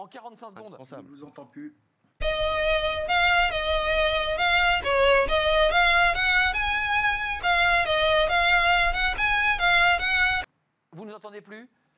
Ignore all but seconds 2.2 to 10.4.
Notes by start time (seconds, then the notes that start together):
2.21 D#5
3.08 F5
3.50 D#5
4.37 F5
4.84 C#5
5.28 D#5
5.71 F5
6.14 F#5
6.53 G#5
7.43 F5
7.85 D#5
8.28 F5
8.93 F#5
9.17 G#5
9.59 F5
9.99 F#5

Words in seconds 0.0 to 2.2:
En 45 secondes, Je ne vous entends plus.